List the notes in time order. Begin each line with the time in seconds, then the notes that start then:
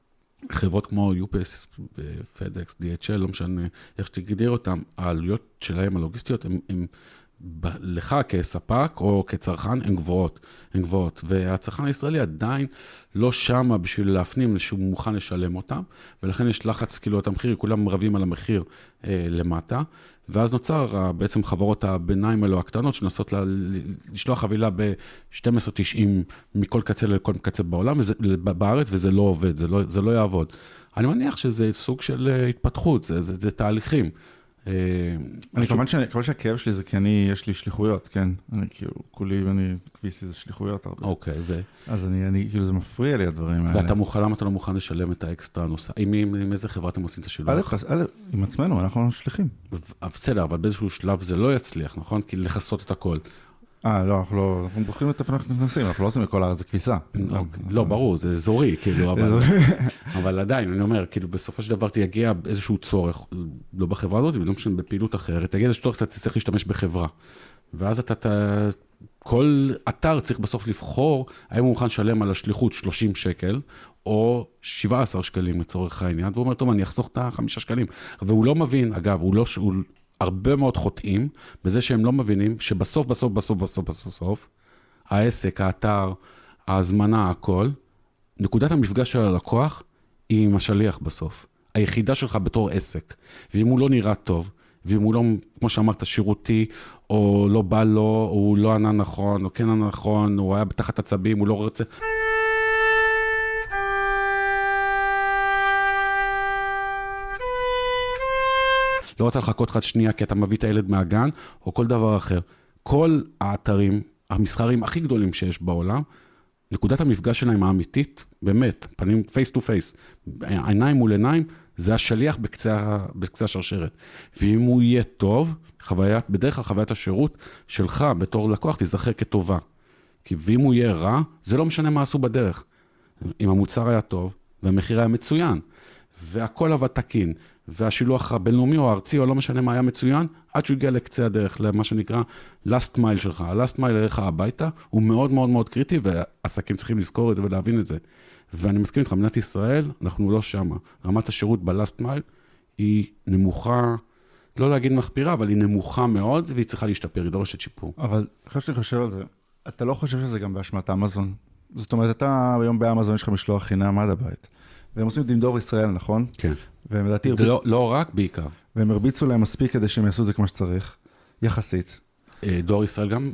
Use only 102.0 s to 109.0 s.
102.00 A4
103.70 G4
107.39 B4
108.18 C5